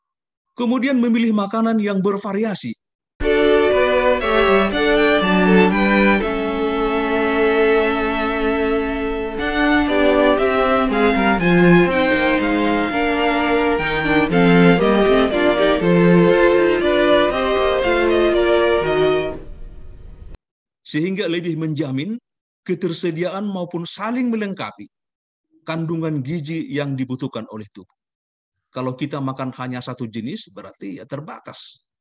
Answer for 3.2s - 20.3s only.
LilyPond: <<
  \new Staff \with { instrumentName = "violin" } { \time 4/4 \tempo 4 = 119 d''2 e''4 fis''8 g''8 | a''4 g''4 e''2~ | e''1~ | e''16 fis''4 d''4 e''4 f''8.~ |
f''16 gis''4 g''4 f''4.~ f''16~ | f''4 g''4 f''4 dis''4 | d''4 c''2 d''4 | dis''4 f''8 dis''8 d''4 dis''4 | }
  \new Staff \with { instrumentName = "violin" } { \time 4/4 a'4 b'4 cis''4 d''4~ | d''8 a'8 b'4 a'2~ | a'1~ | a'4~ a'16 g'2 gis'8 ais'16~ |
ais'16 c''2. ais'8.~ | ais'2 a'4 g'4 | f'8 g'8 a'2 b'4 | c''2 ais'2 | }
  \new Staff \with { instrumentName = "viola" } { \time 4/4 fis'2 g'4 a'4 | d'2 cis'2~ | cis'1~ | cis'16 d'2 c'4.~ c'16~ |
c'16 f'4 dis'2 d'8.~ | d'4 dis'8 d'8 c'4 ais8 c'8 | d'8 dis'8 f'2. | g'4 f'2 fis'4 | }
  \new Staff \with { instrumentName = "cello" } { \time 4/4 d'4 b4 a8 g8 d'4 | fis4 g4 a2~ | a1~ | a16 d'4 b4 c'4 gis8 g16~ |
g16 f4 c'8 ais8 gis4 ais8.~ | ais4 dis4 f4 g8 a8 | ais4 f4 f'8 dis'8 d'4 | c'8 ais8 a4 ais4 dis4 | }
>>